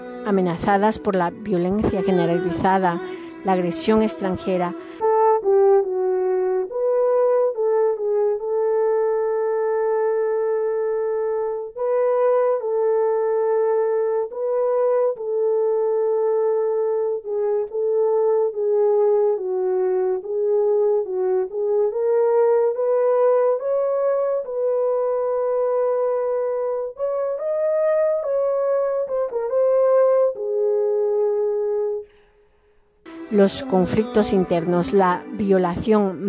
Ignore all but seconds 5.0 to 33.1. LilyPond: \new Staff \with { instrumentName = "horn" } { \time 4/4 \tempo 4 = 71 a'8 g'8 fis'4 b'4 a'8 gis'8 | a'1 | b'4 a'2 b'4 | a'2~ a'8 gis'8 a'4 |
gis'4 fis'4 gis'4 fis'8 gis'8 | ais'4 b'4 cis''4 b'4~ | b'2 cis''8 dis''4 cis''8~ | cis''8 c''16 ais'16 c''4 gis'2 | }